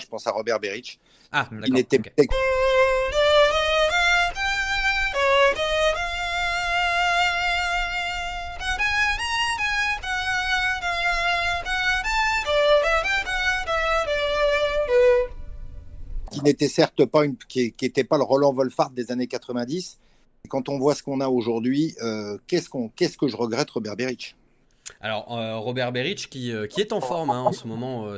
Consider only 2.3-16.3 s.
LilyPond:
\new Staff \with { instrumentName = "violin" } { \time 4/4 \tempo 4 = 148 c''2 d''4 dis''4 | f''4 g''2 cis''4 | dis''4 f''2.~ | f''2.~ f''8 fis''8 |
gis''4 ais''4 gis''4 fis''4~ | fis''4 f''2 fis''4 | a''4 d''4 e''8 g''8 fis''4 | e''4 d''2 b'4 | }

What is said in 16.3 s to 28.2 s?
qui n'était certes pas une qui, qui était pas le Roland Wolfart des années 90 et quand on voit ce qu'on a aujourd'hui euh, qu'est-ce qu'on qu'est-ce que je regrette Robert Beric Alors, euh, Robert Beric, qui, euh, qui est en forme hein, en ce moment, euh,